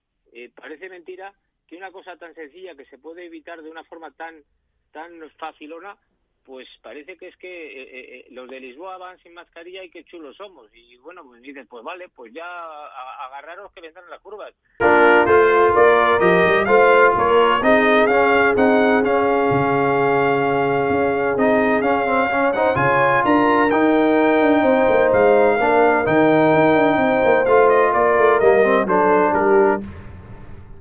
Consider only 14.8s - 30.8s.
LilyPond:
<<
  \new Staff \with { instrumentName = "trumpet" } { \time 4/4 \tempo 4 = 128 ais'4 c''4 d''4 dis''4 | f''4 cis''4 dis''4 f''4 | fis''4 f''2.~ | f''2 dis''4 f''4~ |
f''8 fis''8 gis''4 ais''4 g''4~ | g''2 f''2 | g''2. f''8 dis''8 | d''4 dis''4 c''4 ais'4 | }
  \new Staff \with { instrumentName = "horn" } { \time 4/4 f'2 ais'2 | c''4 ais'4 gis'2~ | gis'1~ | gis'1 |
cis''8 c''8 cis''4 ais'2~ | ais'4 c''2 ais'4~ | ais'2 c''2 | ais'2 a'4 g'4 | }
  \new Staff \with { instrumentName = "trombone" } { \time 4/4 d'4 f'2 g'4 | f'2 dis'4 cis'4 | dis'4 cis'2.~ | cis'2 dis'4 cis'8 c'8 |
cis'8 dis'8 f'2 dis'4~ | dis'2. d'4 | dis'2. f'4~ | f'4 ais8 c'8 d'2 | }
  \new Staff \with { instrumentName = "tuba" } { \time 4/4 ais4 a4 ais4 f8 g8 | a4 ais4 c'4 cis'4 | c'4 cis'4 cis2~ | cis4 cis'4 c'4 cis'4~ |
cis'4 cis4 d'4 dis'4~ | dis'8 d'8 c'8 ais8 gis4 ais4 | dis4 dis'8 d'8 c'8 ais8 a4 | ais8 a8 g4 fis4 g4 | }
>>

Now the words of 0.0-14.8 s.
eh, parece mentira que una cosa tan sencilla que se puede evitar de una forma tan tan facilona, pues parece que es que eh, eh, eh, los de Lisboa van sin mascarilla y qué chulos somos. Y bueno, pues dices, pues vale, pues ya agarraros que vendrán las curvas.